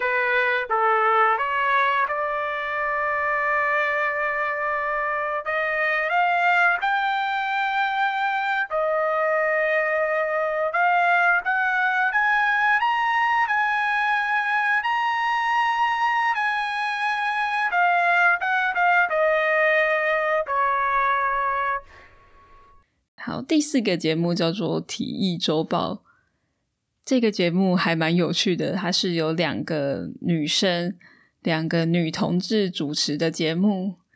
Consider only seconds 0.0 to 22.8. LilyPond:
\new Staff \with { instrumentName = "trumpet" } { \time 4/4 \tempo 4 = 88 b'4 a'4 cis''4 d''4~ | d''1 | dis''4 f''4 g''2~ | g''8. dis''2. f''16~ |
f''8. fis''4 gis''4 ais''4 gis''16~ | gis''4.~ gis''16 ais''2~ ais''16 | gis''2 f''4 fis''8 f''8 | dis''2 cis''2 | }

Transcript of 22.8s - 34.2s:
好，第四个节目叫做《体育周报》，这个节目还蛮有趣的，它是由两个女生，两个女同志主持的节目。